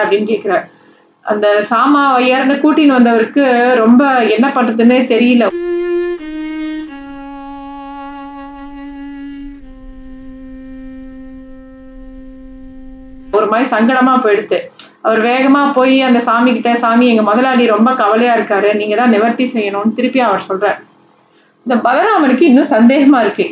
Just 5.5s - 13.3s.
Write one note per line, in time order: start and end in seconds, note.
5.50 6.18 F4
6.18 6.87 D#4
6.87 9.60 C#4
9.60 13.33 C4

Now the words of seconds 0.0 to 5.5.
அப்படின்னு கேட்கிறார் அந்த சாமா ஐயர்னு கூட்டின்னு வந்தவருக்கு ரொம்ப என்ன பண்றதுன்னே தெரியல.